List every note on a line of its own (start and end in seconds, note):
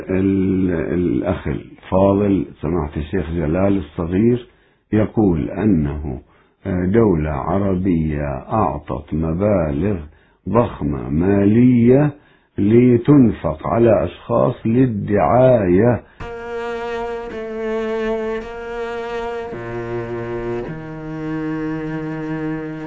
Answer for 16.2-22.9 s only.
16.20 17.30 A#3
17.31 18.42 A3
18.42 19.52 A#3
19.52 20.63 A#2
20.67 22.87 D#3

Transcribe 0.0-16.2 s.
ال الأخ الفاضل سمعت الشيخ جلال الصغير يقول أنه دولة عربية أعطت مبالغ ضخمة مالية لتنفق على أشخاص للدعاية